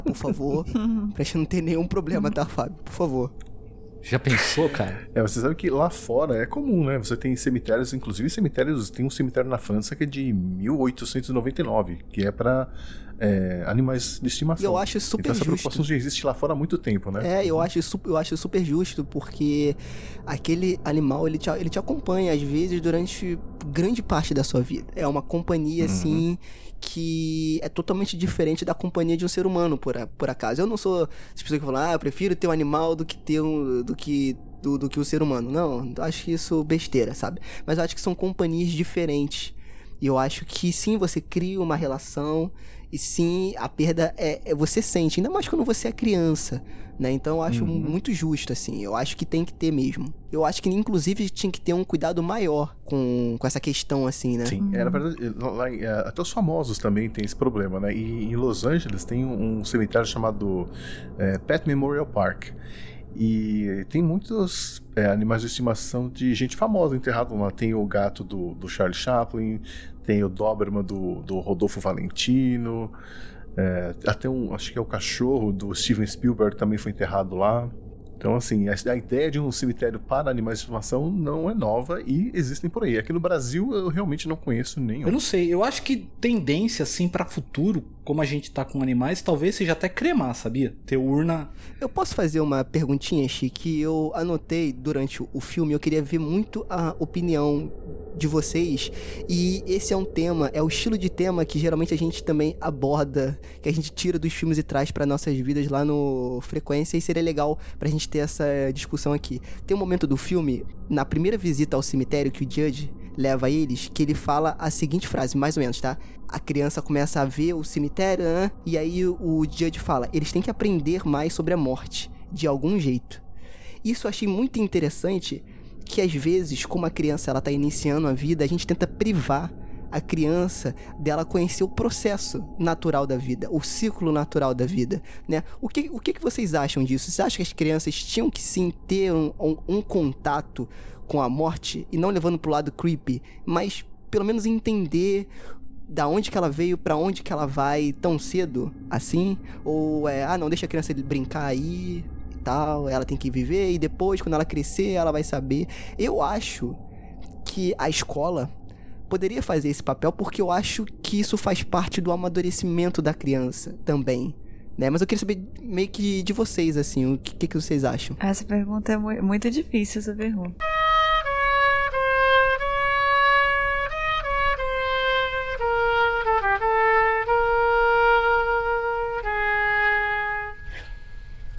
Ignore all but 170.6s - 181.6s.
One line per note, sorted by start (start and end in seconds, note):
170.60 171.24 D#5
171.24 171.90 C#5
171.92 172.58 C5
172.59 173.89 C#5
173.89 174.23 D#5
174.23 174.56 C#5
174.57 175.57 C5
175.59 176.25 A#4
176.25 176.41 A4
176.41 176.58 G4
176.60 177.26 A4
177.26 179.23 A#4
179.23 180.56 G#4